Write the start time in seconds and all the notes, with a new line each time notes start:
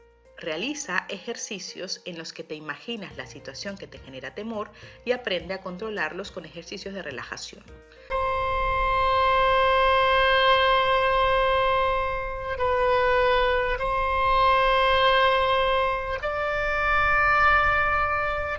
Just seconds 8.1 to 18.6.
8.10 C5
12.58 B4
13.78 C5
16.22 D5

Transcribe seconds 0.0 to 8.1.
Realiza ejercicios en los que te imaginas la situación que te genera temor y aprende a controlarlos con ejercicios de relajación.